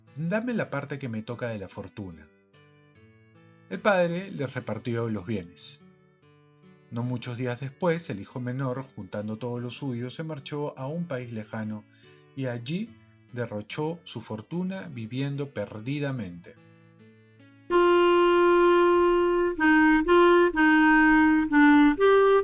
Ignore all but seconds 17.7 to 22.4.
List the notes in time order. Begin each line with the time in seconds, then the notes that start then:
17.70 F4
19.56 D#4
20.04 F4
20.53 D#4
21.48 D4
21.97 G4